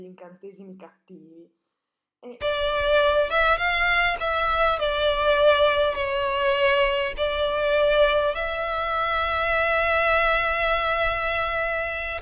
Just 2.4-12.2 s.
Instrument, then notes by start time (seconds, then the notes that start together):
violin
2.41 D5
3.29 E5
3.57 F5
4.20 E5
4.79 D5
5.94 C#5
7.17 D5
8.34 E5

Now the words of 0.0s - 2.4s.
incantesimi cattivi. E,